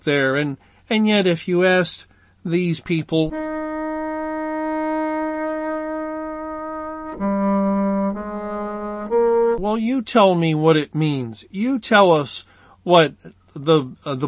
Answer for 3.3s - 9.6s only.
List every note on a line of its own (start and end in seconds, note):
3.30 7.17 D#4
7.18 8.13 G3
8.13 9.09 G#3
9.09 9.57 A#3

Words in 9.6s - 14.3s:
well, you tell me what it means. You tell us what the, uh, the